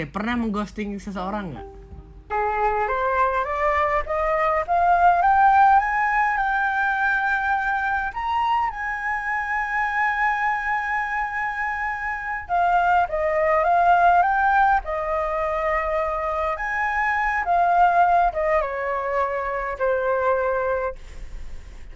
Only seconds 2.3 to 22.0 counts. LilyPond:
\new Staff \with { instrumentName = "flute" } { \time 4/4 \tempo 4 = 103 gis'4 c''4 d''4 dis''4 | f''4 g''4 gis''4 g''4~ | g''2 ais''4 gis''4~ | gis''1~ |
gis''4. f''4 dis''4 f''8~ | f''8 g''4 dis''2~ dis''8~ | dis''8 gis''4. f''4. dis''8 | cis''2 c''2 | }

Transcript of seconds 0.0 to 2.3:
deh, pernah mengghosting seseorang nggak?